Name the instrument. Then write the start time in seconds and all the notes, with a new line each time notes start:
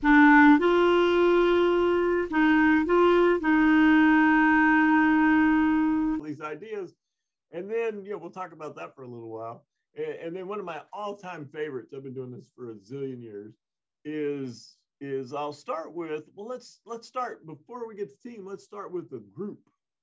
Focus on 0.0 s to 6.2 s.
clarinet
0.02 D4
0.58 F4
2.30 D#4
2.85 F4
3.40 D#4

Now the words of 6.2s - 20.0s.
these ideas. And then, you know, we'll talk about that for a little while. And then one of my all-time favorites, I've been doing this for a zillion years, is is I'll start with, well, let's let's start before we get to team, let's start with the group.